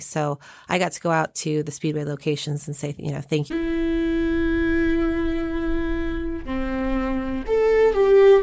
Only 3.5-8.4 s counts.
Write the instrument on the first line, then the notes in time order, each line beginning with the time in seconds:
viola
3.50 E4
6.45 C4
7.47 A4
7.93 G4